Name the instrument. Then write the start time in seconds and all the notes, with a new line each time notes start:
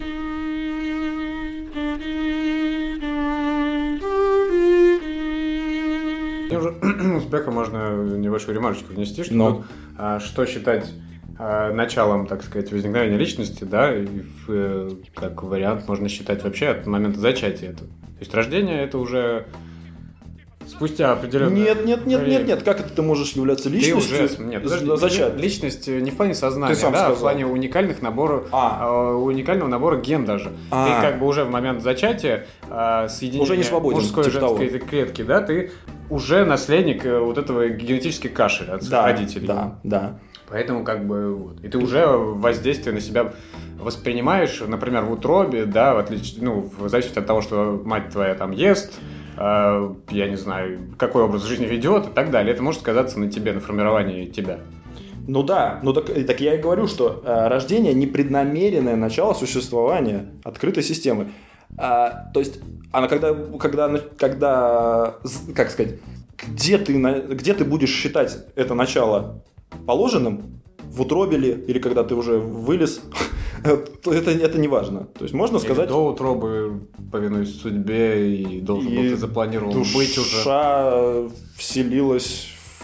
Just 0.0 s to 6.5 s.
viola
0.00 D#4
1.74 D4
1.99 D#4
3.00 D4
4.01 G4
4.49 F4
5.00 D#4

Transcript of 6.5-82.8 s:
Таким же успехом можно небольшую ремарочку внести, что, Но. тут, а, что считать а, началом, так сказать, возникновения личности, да, и, э, как вариант можно считать вообще от момента зачатия этого. То есть рождение это уже спустя определенное Нет, нет, нет, время. нет, нет. Как это ты можешь являться Ты личностью? уже, нет, подожди, зачат? личность э, не в плане сознания, Ты сам да, а в сказал. плане уникальных наборов, А. а, уникального набора ген даже. А. Ты как бы уже в момент зачатия а, соединения Уже не свободен, мужской и типа того. женской клетки, да, ты уже наследник э, вот этого генетической каши от своих Да, родителей. да, да. Поэтому как бы вот. И ты уже воздействие на себя воспринимаешь, например, в утробе, да, в отличие, ну, в зависимости от того, что мать твоя там ест, э, я не знаю, какой образ жизни ведет и так далее. Это может сказаться на тебе, на формировании тебя. Ну да, ну так, так я и говорю, что э, рождение непреднамеренное начало существования открытой системы. А, то есть, она когда, когда, когда, как сказать, где ты, где ты будешь считать это начало положенным, в утробе ли, или когда ты уже вылез, это, это не важно. То есть можно Или сказать, до утробы, повинуясь судьбе, и должен был И ты запланировал быть уже. душа вселилась